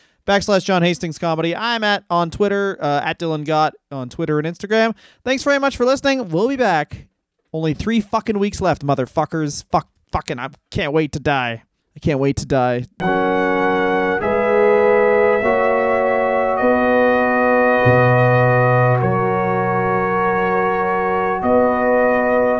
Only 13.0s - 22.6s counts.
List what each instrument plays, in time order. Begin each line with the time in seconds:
13.00 tuba F#3, trombone C#4, horn A#4, trumpet F#5
14.20 tuba G#3, trombone G#4, horn B4, trumpet E5
15.42 tuba A#3, trombone F#4, horn C#5
16.56 tuba B3, horn B4, trumpet D#5
17.84 tuba B2
18.99 tuba F#3, horn A#4, trumpet C#5
21.42 tuba B3, horn B4, trumpet D#5